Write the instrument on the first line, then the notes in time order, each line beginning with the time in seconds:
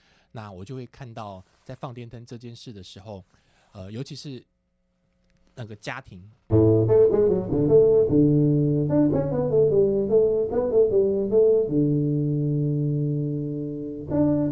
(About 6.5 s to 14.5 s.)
tuba
6.50 A2
6.87 A3
7.11 G#3
7.28 F#3
7.51 D3
7.68 A3
8.09 D3
8.89 D4
9.13 C#4
9.31 B3
9.50 A3
9.70 G3
10.09 A3
10.51 B3
10.71 A3
10.91 G3
11.30 A3
11.68 D3
14.10 D4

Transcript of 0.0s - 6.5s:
那我就会看到在放天灯这件事的时候，呃，尤其是那个家庭